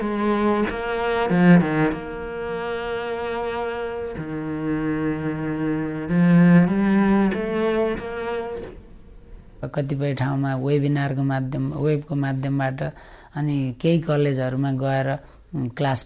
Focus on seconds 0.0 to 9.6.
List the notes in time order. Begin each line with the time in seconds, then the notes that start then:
0.00 G#3
0.69 A#3
1.29 F3
1.60 D#3
1.91 A#3
4.17 D#3
6.08 F3
6.67 G3
7.33 A3
7.98 A#3